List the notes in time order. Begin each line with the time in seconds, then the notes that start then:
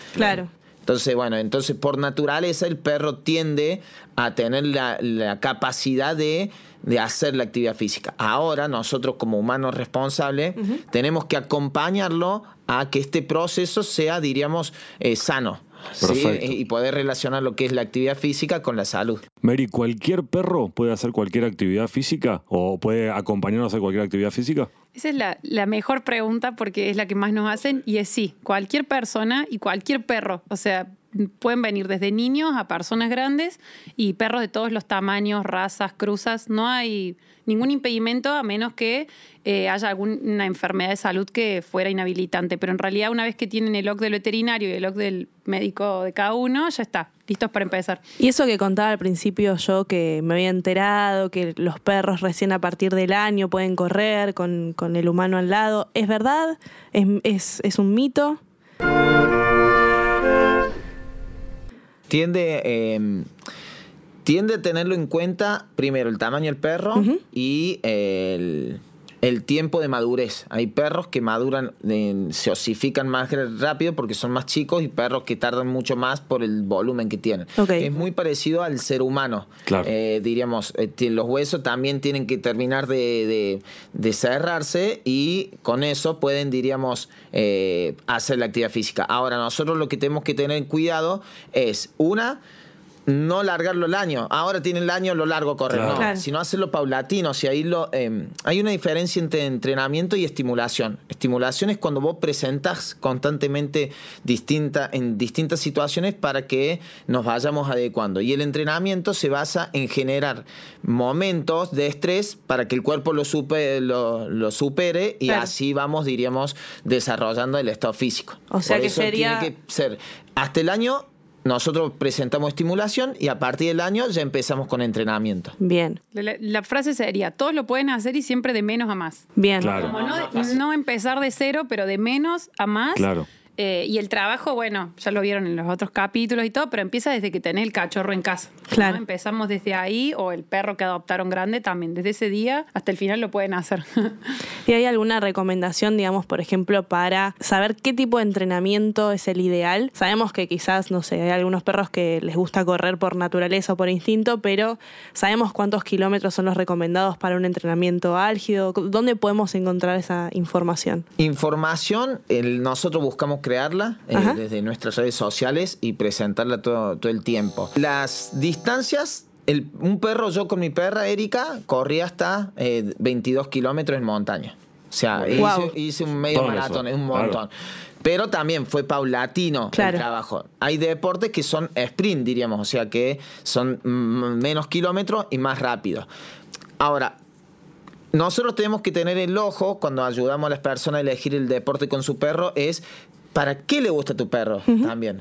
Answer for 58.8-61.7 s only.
58.80 D3 A#3 F4 F5
59.29 A#2 D5
59.75 A#3
60.19 A3 C4 C5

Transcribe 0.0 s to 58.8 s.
Claro. Entonces, bueno, entonces por naturaleza el perro tiende a tener la, la capacidad de, de hacer la actividad física. Ahora nosotros como humanos responsables tenemos que acompañarlo a que este proceso sea, diríamos, eh, sano. ¿Sí? Perfecto. Y poder relacionar lo que es la actividad física con la salud. Mary, ¿cualquier perro puede hacer cualquier actividad física o puede acompañarnos a hacer cualquier actividad física? Esa es la, la mejor pregunta porque es la que más nos hacen y es sí, cualquier persona y cualquier perro. O sea, pueden venir desde niños a personas grandes y perros de todos los tamaños, razas, cruzas. No hay ningún impedimento a menos que eh, haya alguna enfermedad de salud que fuera inhabilitante. Pero en realidad una vez que tienen el OC del veterinario y el OC del médico de cada uno, ya está, listos para empezar. Y eso que contaba al principio yo, que me había enterado que los perros recién a partir del año pueden correr con, con el humano al lado, ¿es verdad? ¿Es, es, es un mito?